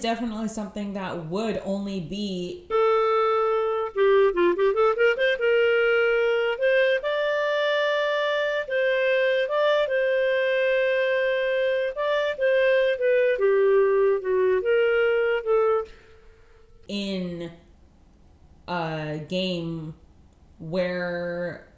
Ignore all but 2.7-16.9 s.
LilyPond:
\new Staff \with { instrumentName = "clarinet" } { \time 4/4 \tempo 4 = 146 a'2. g'4 | f'8 g'8 a'8 ais'8 c''8 ais'4.~ | ais'4. c''4 d''4.~ | d''2~ d''8 c''4.~ |
c''8 d''4 c''2~ c''8~ | c''2~ c''8 d''4 c''8~ | c''4 b'4 g'2 | fis'4 ais'2 a'4 | }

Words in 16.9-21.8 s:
in a game where